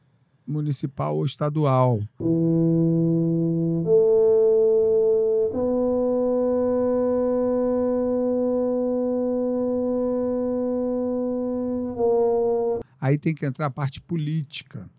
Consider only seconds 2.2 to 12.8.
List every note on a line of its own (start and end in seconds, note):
2.20 3.84 E3
3.84 5.50 A3
5.53 11.97 B3
11.97 12.80 A#3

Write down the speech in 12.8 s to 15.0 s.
aí tem que entrar a parte política.